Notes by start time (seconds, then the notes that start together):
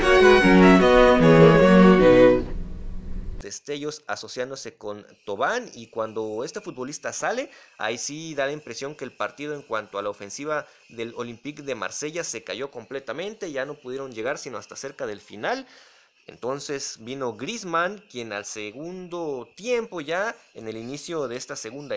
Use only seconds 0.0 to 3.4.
0.00 A#3 F#4 C#5 F#5
0.20 G#3 B4
0.40 F#3 C#4 A#4
0.62 E5
0.78 B3 F#4 D#5
1.19 E3 G#4 C#5
1.41 A#3
1.51 G#3
1.59 F#3 A#3 F#4
1.99 B2 D#4 B4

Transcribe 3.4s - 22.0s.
destellos asociándose con Tobán y cuando este futbolista sale, ahí sí da la impresión que el partido en cuanto a la ofensiva del Olympique de Marsella se cayó completamente, ya no pudieron llegar sino hasta cerca del final. Entonces vino Grisman, quien al segundo tiempo ya, en el inicio de esta segunda